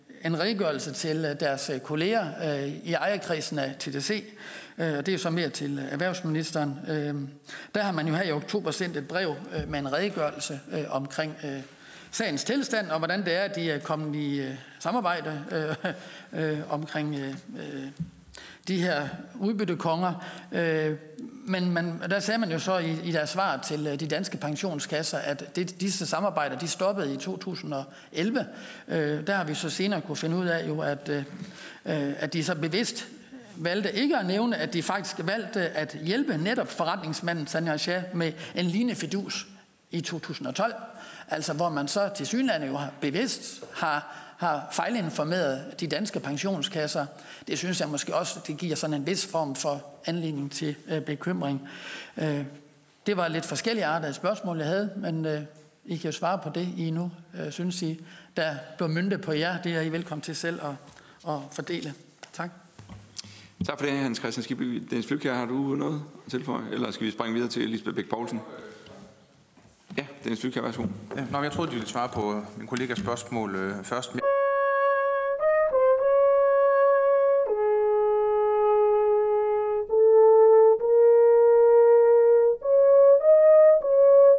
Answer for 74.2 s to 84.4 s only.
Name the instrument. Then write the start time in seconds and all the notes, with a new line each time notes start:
horn
74.20 C#5
75.39 D#5
75.71 C5
75.98 C#5
77.46 G#4
79.89 A4
80.79 A#4
82.61 C#5
83.20 D#5
83.81 C#5